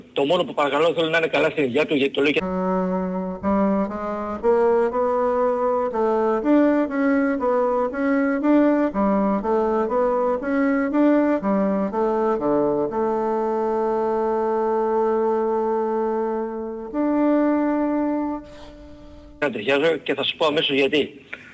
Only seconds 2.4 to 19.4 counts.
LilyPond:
\new Staff \with { instrumentName = "bassoon" } { \time 4/4 \tempo 4 = 120 fis2 g4 gis4 | ais4 b2 a4 | d'4 cis'4 b4 cis'4 | d'4 g4 a4 b4 |
cis'4 d'4 g4 a4 | d4 a2.~ | a1~ | a4 d'2. | }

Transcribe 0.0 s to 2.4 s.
το μόνο που παρακαλώ θέλω να είναι καλά στην υγεία του, γιατί το λέω και